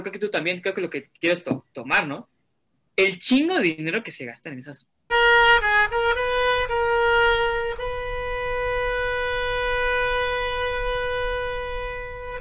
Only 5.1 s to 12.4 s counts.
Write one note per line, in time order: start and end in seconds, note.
5.10 5.61 A#4
5.61 5.87 G#4
5.91 6.15 A#4
6.15 6.68 B4
6.68 7.75 A#4
7.78 12.40 B4